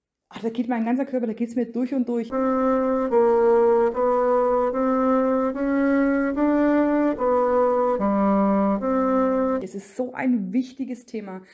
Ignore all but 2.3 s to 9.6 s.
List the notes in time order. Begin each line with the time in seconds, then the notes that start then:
2.30 C4
3.10 A#3
3.93 B3
4.72 C4
5.53 C#4
6.34 D4
7.17 B3
7.98 G3
8.79 C4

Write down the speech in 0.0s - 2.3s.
Ach, da geht mein ganzer Körper, da geht's mir durch und durch.